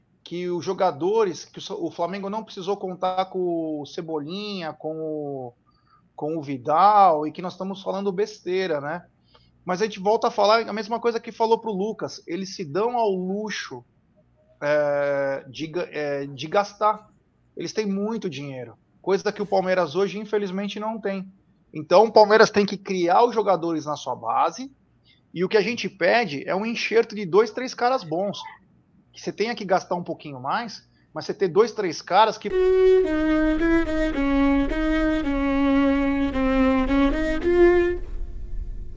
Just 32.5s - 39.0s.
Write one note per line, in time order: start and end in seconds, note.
32.50 33.04 F#4
33.04 33.59 D#4
33.59 33.86 E4
33.86 34.13 D#4
34.14 34.68 C#4
34.70 35.23 D#4
35.23 36.32 C#4
36.33 36.87 C4
36.87 37.11 C#4
37.11 37.38 D#4
37.42 37.97 F4